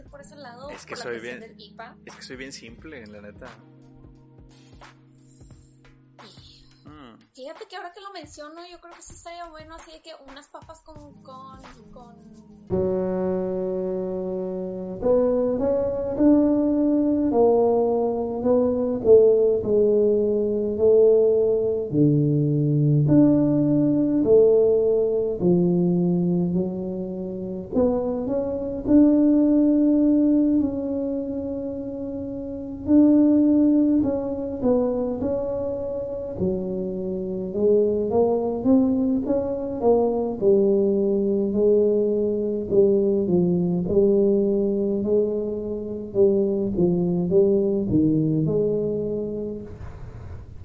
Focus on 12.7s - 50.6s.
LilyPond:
\new Staff \with { instrumentName = "tuba" } { \time 4/4 \tempo 4 = 52 fis2 b8 cis'8 d'4 | ais4 b8 a8 gis4 a4 | d4 d'4 a4 f4 | fis4 b8 cis'8 d'4. cis'8~ |
cis'4. d'4 cis'8 b8 cis'8~ | cis'8 fis4 gis8 ais8 c'8 cis'8 ais8 | g4 gis4 g8 f8 g4 | gis4 g8 f8 g8 dis8 gis4 | }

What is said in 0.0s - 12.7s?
a ir por ese lado. Es que por soy bien- del IPA. Es que soy bien simple, la neta. Mm, Fíjate que ahora que lo menciono, yo creo que sí estaría bueno así de que unas papas con, con, con